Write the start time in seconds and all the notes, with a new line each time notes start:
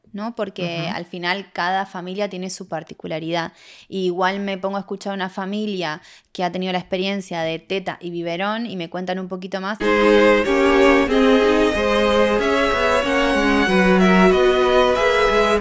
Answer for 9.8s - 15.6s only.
9.80 G#3 D#4 G#4 C5
10.44 A#3 C#4 G4 C#5
11.07 C4 G#4 D#5
11.42 D#4
11.72 G#3 G#4 C5
12.38 C#4 C#5 E5
12.72 B3
13.02 A#3 C#4 F#5
13.34 G#3
13.67 F#3 F#4 B4
13.99 A#4 E5
14.29 B3 B4 D#5
14.94 A#3 G#4 E5
15.30 G#3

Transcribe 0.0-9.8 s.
¿no? Porque al final cada familia tiene su particularidad. igual me pongo a escuchar a una familia que ha tenido la experiencia de teta y biberón y me cuentan un poquito más